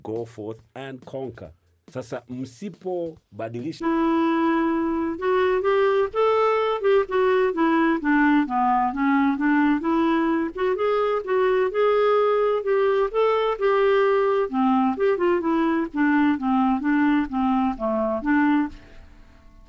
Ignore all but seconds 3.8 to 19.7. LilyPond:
\new Staff \with { instrumentName = "clarinet" } { \time 4/4 \tempo 4 = 129 e'2. fis'4 | g'4 a'4. g'8 fis'4 | e'4 d'4 b4 cis'4 | d'4 e'4. fis'8 gis'4 |
fis'4 gis'2 g'4 | a'4 g'2 c'4 | g'8 f'8 e'4 d'4 c'4 | d'4 c'4 a4 d'4 | }